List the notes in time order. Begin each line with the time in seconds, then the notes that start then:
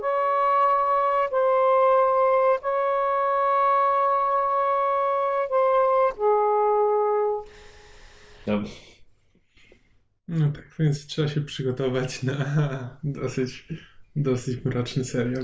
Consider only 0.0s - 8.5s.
0.00 C#5
1.30 C5
2.61 C#5
5.49 C5
6.16 G#4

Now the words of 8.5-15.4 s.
No. No tak, więc trzeba się przygotować na dosyć, dosyć mroczny serial.